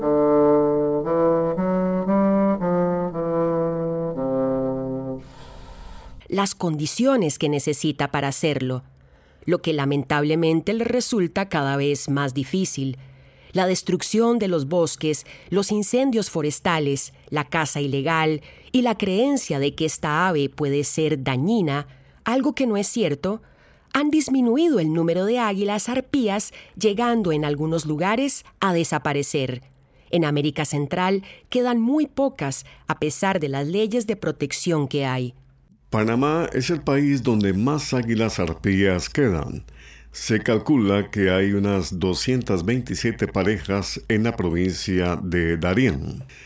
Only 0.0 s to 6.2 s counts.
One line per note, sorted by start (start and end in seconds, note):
0.00 1.03 D3
1.03 1.55 E3
1.55 2.05 F#3
2.05 2.57 G3
2.59 3.11 F3
3.11 4.14 E3
4.14 5.17 C3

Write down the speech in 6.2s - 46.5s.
las condiciones que necesita para hacerlo lo que lamentablemente le resulta cada vez más difícil. La destrucción de los bosques, los incendios forestales, la caza ilegal y la creencia de que esta ave puede ser dañina, algo que no es cierto, han disminuido el número de águilas arpías, llegando en algunos lugares a desaparecer. En América Central quedan muy pocas, a pesar de las leyes de protección que hay. Panamá es el país donde más águilas arpías quedan. Se calcula que hay unas 227 parejas en la provincia de Darién.